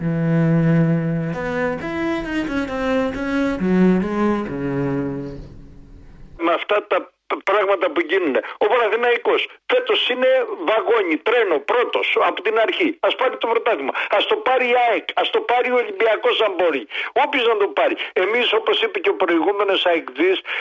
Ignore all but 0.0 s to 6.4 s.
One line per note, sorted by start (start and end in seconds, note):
0.00 1.33 E3
1.33 1.78 B3
1.81 2.24 E4
2.24 2.46 D#4
2.47 2.68 C#4
2.68 3.13 C4
3.14 3.59 C#4
3.59 4.01 F#3
4.01 4.45 G#3
4.48 5.37 C#3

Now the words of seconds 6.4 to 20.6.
με αυτά τα πράγματα που γίνουν. Ο Παναθηναϊκός φέτος είναι βαγόνι, τρένο, πρώτος από την αρχή. Ας πάρει το πρωτάθλημα. Ας το πάρει η ΑΕΚ. Ας το πάρει ο Ολυμπιακός αν μπορεί. Όποιος να το πάρει. Εμείς όπως είπε και ο προηγούμενος αεκδής